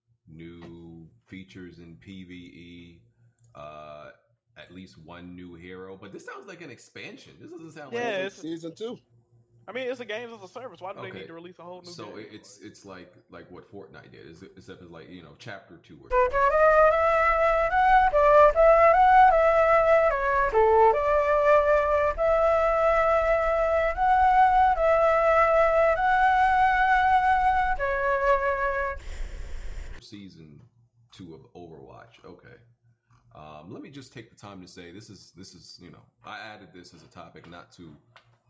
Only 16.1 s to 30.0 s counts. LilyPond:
\new Staff \with { instrumentName = "flute" } { \time 4/4 \tempo 4 = 149 b'8 cis''8 dis''4 e''2 | fis''4 d''4 e''4 fis''4 | e''2 cis''4 a'4 | d''2. e''4~ |
e''2.~ e''8 fis''8~ | fis''4. e''2~ e''8~ | e''8 fis''2.~ fis''8~ | fis''4 cis''2. | }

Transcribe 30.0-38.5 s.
season two of Overwatch. Okay, um, let me just take the time to say this is this is you know I added this as a topic not to,